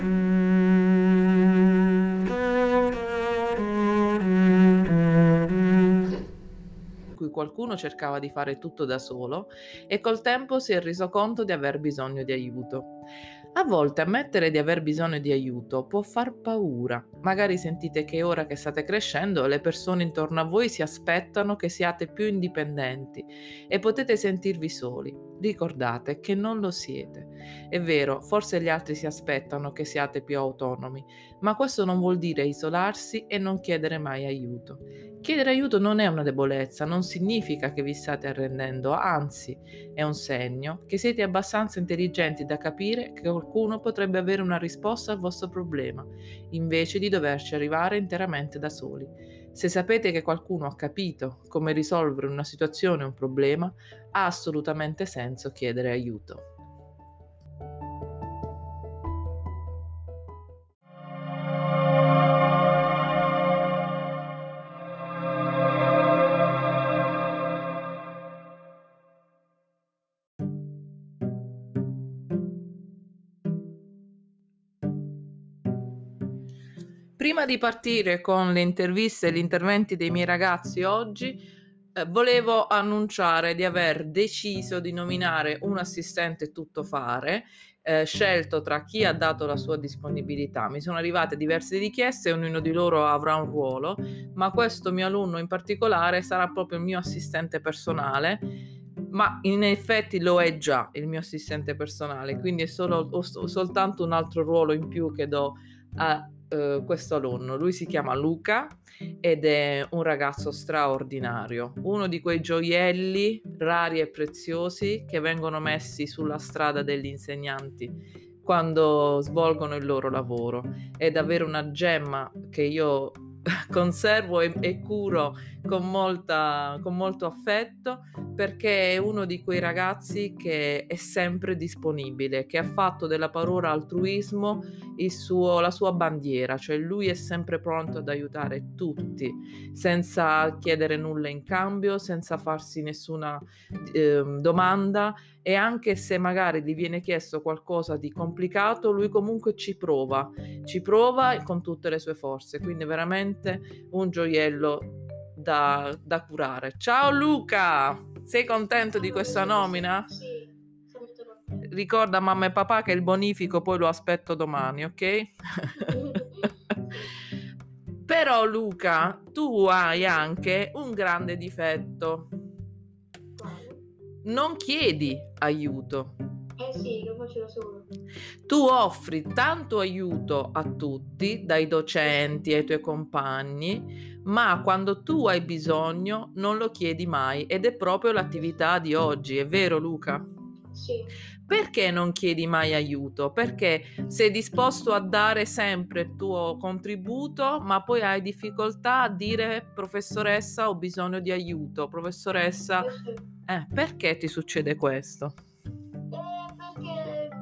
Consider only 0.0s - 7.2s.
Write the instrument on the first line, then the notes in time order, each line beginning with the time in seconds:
cello
0.00 F#3
2.28 B3
2.92 A#3
3.57 G#3
4.20 F#3
4.87 E3
5.48 F#3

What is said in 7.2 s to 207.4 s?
cui qualcuno cercava di fare tutto da solo e col tempo si è reso conto di aver bisogno di aiuto. A volte ammettere di aver bisogno di aiuto può far paura. Magari sentite che ora che state crescendo le persone intorno a voi si aspettano che siate più indipendenti e potete sentirvi soli. Ricordate che non lo siete. È vero, forse gli altri si aspettano che siate più autonomi, ma questo non vuol dire isolarsi e non chiedere mai aiuto. Chiedere aiuto non è una debolezza, non significa che vi state arrendendo, anzi è un segno che siete abbastanza intelligenti da capire che qualcuno potrebbe avere una risposta al vostro problema, invece di doverci arrivare interamente da soli. Se sapete che qualcuno ha capito come risolvere una situazione o un problema, ha assolutamente senso chiedere aiuto. Prima di partire con le interviste e gli interventi dei miei ragazzi oggi, eh, volevo annunciare di aver deciso di nominare un assistente tuttofare eh, scelto tra chi ha dato la sua disponibilità. Mi sono arrivate diverse richieste ognuno di loro avrà un ruolo, ma questo mio alunno in particolare sarà proprio il mio assistente personale ma in effetti lo è già il mio assistente personale, quindi è solo, ho soltanto un altro ruolo in più che do a uh, questo alunno. Lui si chiama Luca ed è un ragazzo straordinario, uno di quei gioielli rari e preziosi che vengono messi sulla strada degli insegnanti quando svolgono il loro lavoro. È davvero una gemma che io conservo e, e curo con, molta, con molto affetto perché è uno di quei ragazzi che è sempre disponibile, che ha fatto della parola altruismo suo, la sua bandiera, cioè lui è sempre pronto ad aiutare tutti senza chiedere nulla in cambio, senza farsi nessuna eh, domanda e anche se magari gli viene chiesto qualcosa di complicato, lui comunque ci prova, ci prova con tutte le sue forze, quindi veramente un gioiello da, da curare. Ciao Luca, sei contento di questa nomina? Sì. Ricorda mamma e papà che il bonifico poi lo aspetto domani, ok? Però Luca, tu hai anche un grande difetto non chiedi aiuto. Eh sì, lo faccio da solo. Tu offri tanto aiuto a tutti, dai docenti ai tuoi compagni, ma quando tu hai bisogno non lo chiedi mai ed è proprio l'attività di oggi, è vero Luca? Sì. Perché non chiedi mai aiuto? Perché sei disposto a dare sempre il tuo contributo, ma poi hai difficoltà a dire professoressa ho bisogno di aiuto, professoressa... Eh, perché ti succede questo? Eh, perché